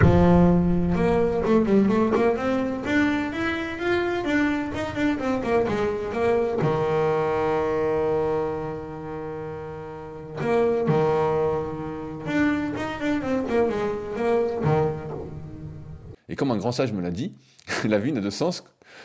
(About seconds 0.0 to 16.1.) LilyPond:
\new Staff \with { instrumentName = "double bass" } { \time 4/4 \tempo 4 = 127 f2 ais4 a8 g8 | a8 ais8 c'4 d'4 e'4 | f'4 d'4 dis'8 d'8 c'8 ais8 | gis4 ais4 dis2~ |
dis1~ | dis2 ais4 dis4~ | dis2 d'4 dis'8 d'8 | c'8 ais8 gis4 ais4 dis4 | }